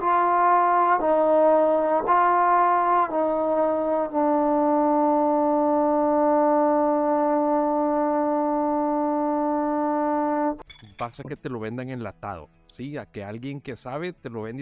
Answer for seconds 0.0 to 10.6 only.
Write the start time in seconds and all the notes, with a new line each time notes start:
0.00 F4
1.00 D#4
2.06 F4
3.09 D#4
4.10 D4